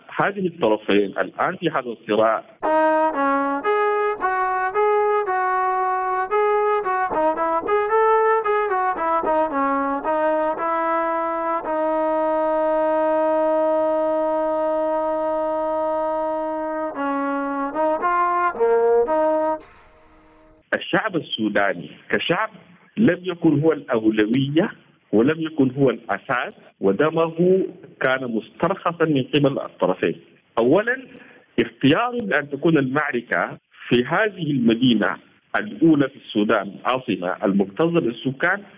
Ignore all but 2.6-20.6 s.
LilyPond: \new Staff \with { instrumentName = "trombone" } { \time 4/4 \tempo 4 = 113 dis'4 cis'4 gis'4 fis'4 | gis'4 fis'2 gis'4 | fis'8 dis'8 e'8 gis'8 a'4 gis'8 fis'8 | e'8 dis'8 cis'4 dis'4 e'4~ |
e'4 dis'2.~ | dis'1~ | dis'2. cis'4~ | cis'8 dis'8 f'4 ais4 dis'4 | }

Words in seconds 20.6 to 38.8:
الشعب السوداني كشعب لم يكن هو الأولوية ولم يكن هو الأساس ودمه كان مسترخصا من قبل الطرفين. اولا اختيار بان تكون المعركة في هذه المدينة الأولى في السودان عاصمه المكتظه بالسكان